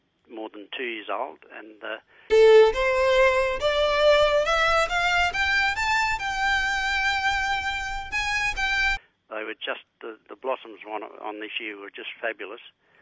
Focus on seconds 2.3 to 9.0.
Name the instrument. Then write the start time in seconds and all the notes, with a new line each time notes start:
violin
2.30 A4
2.73 C5
3.59 D5
4.45 E5
4.89 F5
5.33 G5
5.75 A5
6.18 G5
8.11 G#5
8.56 G5